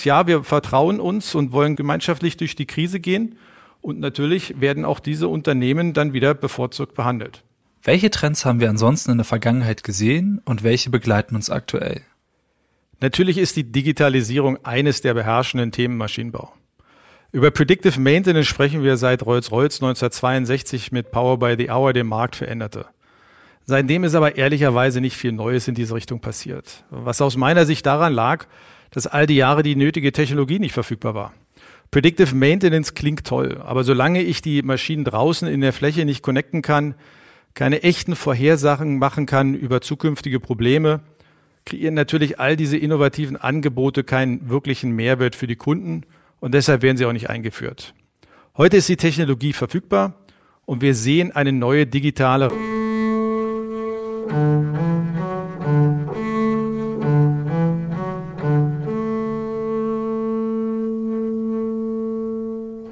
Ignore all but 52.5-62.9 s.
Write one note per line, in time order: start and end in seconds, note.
52.50 54.31 A3
54.31 54.76 D3
54.76 55.17 E3
55.17 55.63 F#3
55.63 56.09 D3
56.14 57.02 A3
57.02 57.48 D3
57.48 57.93 E3
57.94 58.40 F#3
58.41 58.86 D3
58.86 62.91 A3